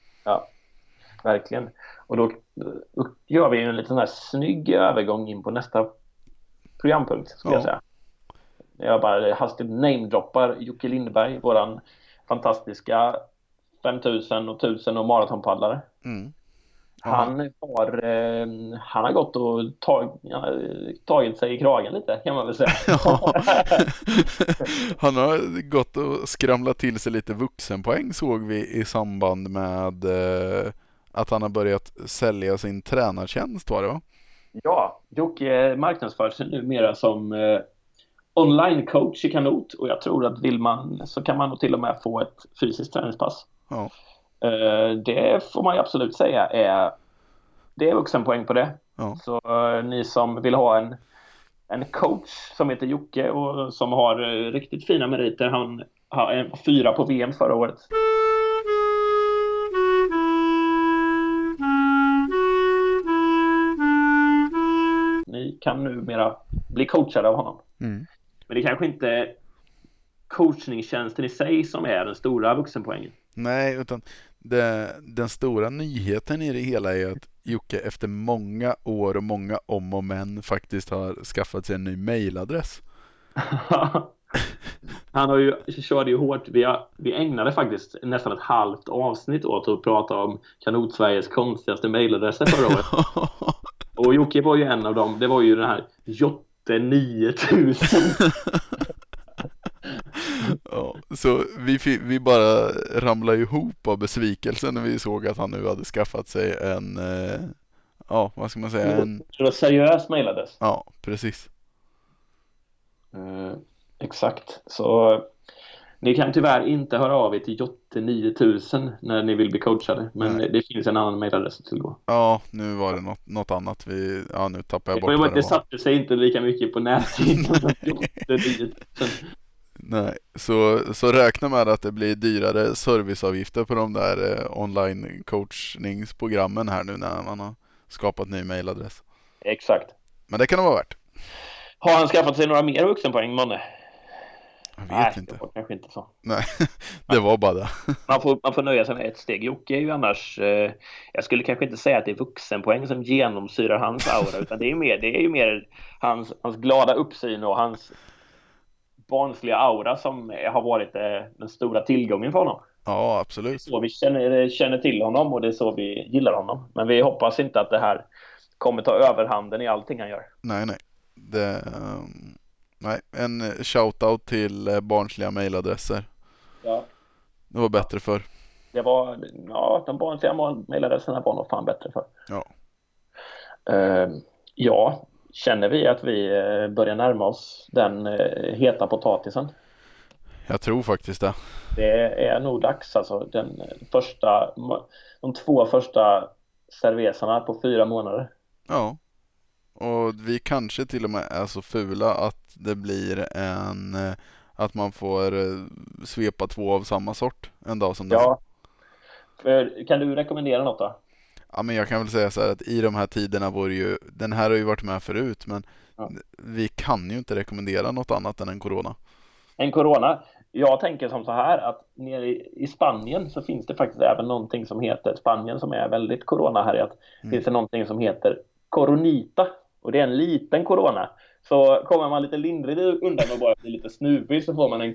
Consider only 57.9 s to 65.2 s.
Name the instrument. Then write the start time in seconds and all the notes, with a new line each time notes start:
clarinet
57.91 A4
58.64 G#4
59.71 F#4
60.08 E4
61.58 C#4
62.27 F#4
63.03 E4
63.76 D4
64.50 E4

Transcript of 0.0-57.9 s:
Ja, verkligen. Och då, då gör vi en liten här snygg övergång in på nästa programpunkt, skulle ja. jag säga. Jag bara hastigt namedroppar Jocke Lindberg, våran fantastiska 5000 och 1000 och maratonpaddlare. Mm. Han har, eh, han har gått och tag, tagit sig i kragen lite kan man väl säga. han har gått och skramlat till sig lite vuxenpoäng såg vi i samband med eh, att han har börjat sälja sin tränartjänst var det va? Ja, Jocke marknadsför sig numera som eh, online coach i kanot och jag tror att vill man så kan man nog till och med få ett fysiskt träningspass. Ja. Uh, det får man ju absolut säga är det är vuxenpoäng på det. Ja. Så uh, ni som vill ha en, en coach som heter Jocke och som har uh, riktigt fina meriter. Han har fyra på VM förra året.